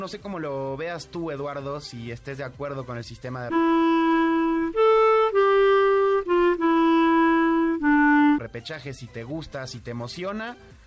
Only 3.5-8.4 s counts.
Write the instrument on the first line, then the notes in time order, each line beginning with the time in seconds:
clarinet
3.50 E4
4.73 A4
5.31 G4
6.25 F4
6.58 E4
7.79 D4